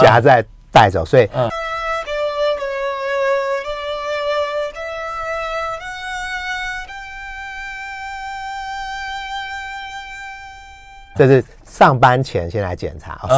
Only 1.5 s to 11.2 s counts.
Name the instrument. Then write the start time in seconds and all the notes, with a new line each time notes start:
violin
1.50 E5
2.06 D5
2.59 C#5
3.64 D5
4.74 E5
5.80 F#5
6.87 G5